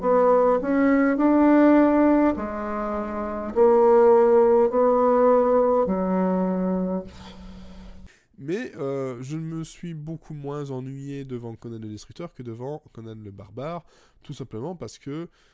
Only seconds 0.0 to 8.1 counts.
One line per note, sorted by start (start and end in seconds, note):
0.00 0.59 B3
0.61 1.17 C#4
1.17 2.34 D4
2.36 3.53 G#3
3.55 4.70 A#3
4.70 5.86 B3
5.86 7.03 F#3